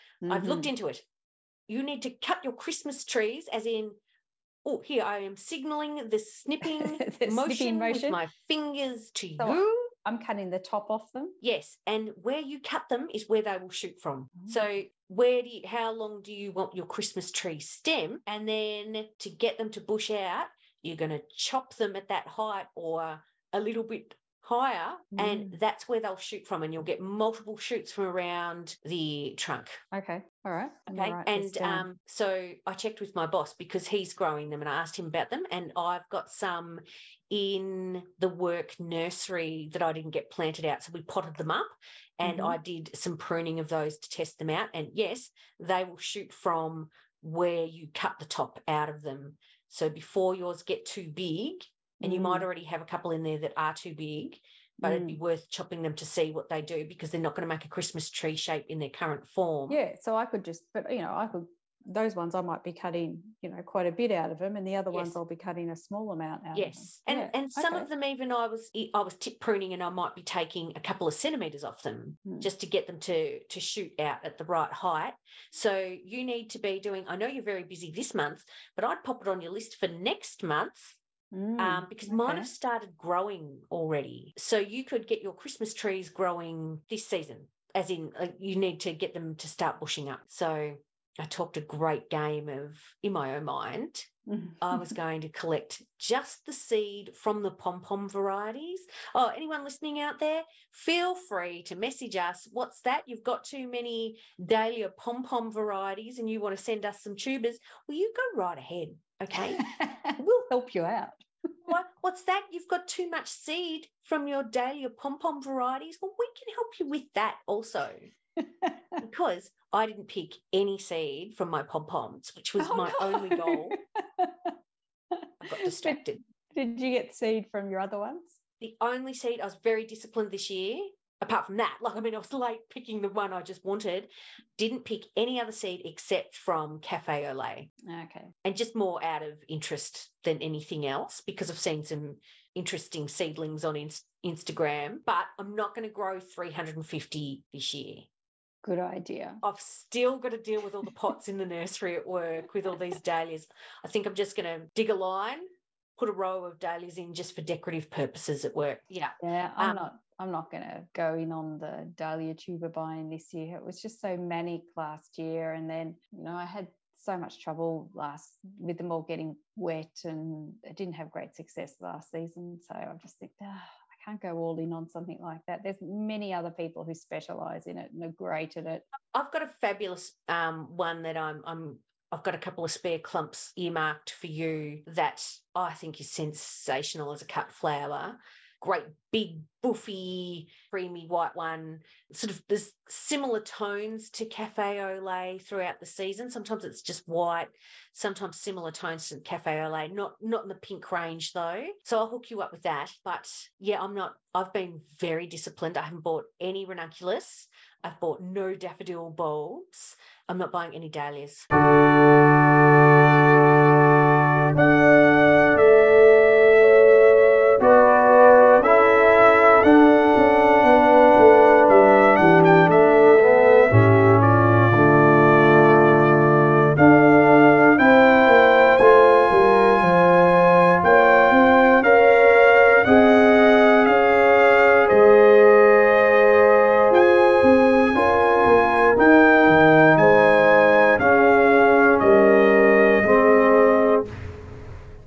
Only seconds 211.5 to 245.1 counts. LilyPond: <<
  \new Staff \with { instrumentName = "trumpet" } { \time 4/4 \tempo 4 = 59 d''2. fis''4 | e''2 d''4 e''4 | fis''2 e''8 fis''16 g''16 e''4~ | e''8 d''2~ d''8 f''4 |
g''4 gis''2 g''4 | f''4 fis''4 f''4 dis''4~ | dis''4 gis''2 g''4 | gis''4 f''4 dis''2 | }
  \new Staff \with { instrumentName = "horn" } { \time 4/4 a'2. d''4~ | d''4 cis''4 b'4 a'4~ | a'4 b'4. g'8 a'4 | g'8 f'2~ f'8 a'4 |
c''4. ais'8 c''4 cis''8 c''8 | cis''4 dis''4 cis''4 c''4~ | c''2 ais'2 | c''4 gis'4 ais'4 gis'4 | }
  \new Staff \with { instrumentName = "trombone" } { \time 4/4 fis'2. a'4~ | a'2 fis'4 e'4 | d'2.~ d'8 b8 | cis'4 a2 d'4 |
e'4 f'2. | ais'4 gis'2.~ | gis'2 f'4 dis'4~ | dis'4 cis'2 c'4 | }
  \new Staff \with { instrumentName = "tuba" } { \time 4/4 d2. d'4 | a2 b4 cis'4 | d'8 cis'8 b8 a8 g8 e8 a4 | a,4 d2 d'4 |
c'8 ais8 a8 g8 f4 ais8 c'8 | cis'4 c'4 cis'4 gis4~ | gis4 f'8 c'8 cis'8 ais8 dis'8 dis8 | gis4 cis'4 g4 gis4 | }
>>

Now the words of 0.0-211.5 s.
I've looked into it. You need to cut your Christmas trees, as in, oh, here I am signaling the snipping The motion, snipping with my fingers to So- you. I'm cutting the top off them. Yes, and where you cut them is where they will shoot from. Oh. So where do you, how long do you want your Christmas tree stem? And then to get them to bush out, you're going to chop them at that height or a little bit higher, and that's where they'll shoot from, and you'll get multiple shoots from around the trunk. Okay. All right. I'm Okay. And um, so I checked with my boss because he's growing them and I asked him about them. And I've got some in the work nursery that I didn't get planted out. So we potted them up and Mhm. I did some pruning of those to test them out. And yes, they will shoot from where you cut the top out of them. So before yours get too big, and you Mm. might already have a couple in there that are too big, but it'd be worth chopping them to see what they do because they're not going to make a Christmas tree shape in their current form. Yeah, so I could just, but you know, I could those ones I might be cutting, you know, quite a bit out of them, and the other yes. ones I'll be cutting a small amount out. Yes, and yeah. and some okay. of them even I was I was tip pruning, and I might be taking a couple of centimeters off them hmm. just to get them to to shoot out at the right height. So you need to be doing. I know you're very busy this month, but I'd pop it on your list for next month. Mm, um, because okay. mine have started growing already. So you could get your Christmas trees growing this season, as in uh, you need to get them to start bushing up. So I talked a great game of, in my own mind, I was going to collect just the seed from the pom pom varieties. Oh, anyone listening out there, feel free to message us. What's that? You've got too many dahlia pom pom varieties and you want to send us some tubers. Well, you go right ahead. Okay. we'll help you out. what, what's that? You've got too much seed from your dahlia pom pom varieties. Well, we can help you with that also because I didn't pick any seed from my pom poms, which was oh, my no. only goal. I got distracted. Did you get seed from your other ones? The only seed I was very disciplined this year. Apart from that, like I mean, I was late picking the one I just wanted. Didn't pick any other seed except from Cafe Lait. Okay. And just more out of interest than anything else because I've seen some interesting seedlings on Instagram. But I'm not going to grow 350 this year. Good idea. I've still got to deal with all the pots in the nursery at work with all these dahlias. I think I'm just going to dig a line, put a row of dahlias in just for decorative purposes at work. Yeah. Yeah, I'm um, not I'm not going to go in on the dahlia tuber buying this year. It was just so manic last year and then, you know, I had so much trouble last with them all getting wet and I didn't have great success last season. So I just think, ah, can't go all in on something like that. There's many other people who specialize in it and are great at it. I've got a fabulous um, one that I'm I'm I've got a couple of spare clumps earmarked for you that I think is sensational as a cut flower great big buffy creamy white one. Sort of there's similar tones to cafe au lait throughout the season. Sometimes it's just white sometimes similar tones to cafe au lait not not in the pink range though. So i'll hook you up with that. But yeah i'm not i've been very disciplined. I haven't bought any ranunculus. I've bought no daffodil bulbs. I'm not buying any dahlias.